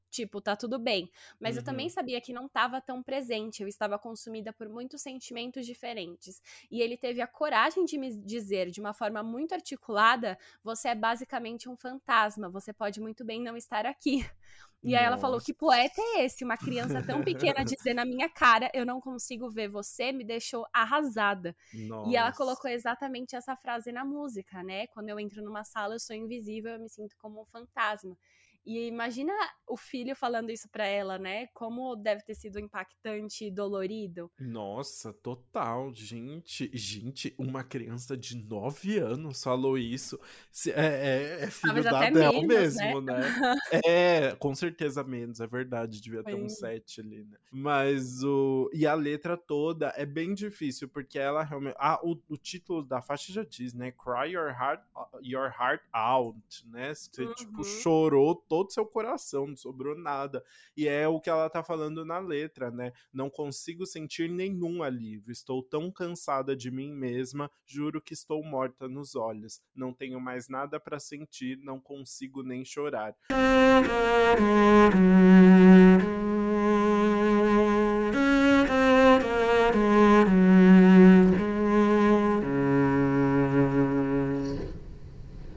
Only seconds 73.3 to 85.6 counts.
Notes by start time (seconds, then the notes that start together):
73.30 C4
73.85 A#3
74.38 G#3
74.92 F#3
76.00 G#3
78.13 C#4
78.68 C4
79.20 A#3
79.73 G#3
80.25 F#3
81.37 G#3
82.42 C#3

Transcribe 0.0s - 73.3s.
Tipo, tá tudo bem. Mas uhum. eu também uhum. sabia que não estava tão presente, eu estava consumida por muitos sentimentos diferentes. E ele teve a coragem de me dizer de uma forma muito articulada: você é basicamente um fantasma, você pode muito bem não estar aqui. E Nossa. aí ela falou: que poeta é esse? Uma criança tão pequena dizer na minha cara, eu não consigo ver você, me deixou arrasada. Nossa. E ela colocou exatamente essa frase na música, né? Quando eu entro numa sala, eu sou invisível, eu me sinto como um fantasma. E imagina o filho falando isso para ela, né? Como deve ter sido impactante e dolorido. Nossa, total, gente. Gente, uma criança de 9 anos falou isso. É, é, é filho da Adele mesmo, né? né? é, com certeza menos, é verdade. Devia ter Foi. um 7 ali, né? Mas o. E a letra toda é bem difícil, porque ela realmente. Ah, o, o título da faixa já diz, né? Cry your heart, your heart out, né? Você, tipo, uhum. tipo, chorou todo seu coração, não sobrou nada. E é o que ela tá falando na letra, né? Não consigo sentir nenhum alívio. Estou tão cansada de mim mesma, juro que estou morta nos olhos. Não tenho mais nada para sentir, não consigo nem chorar.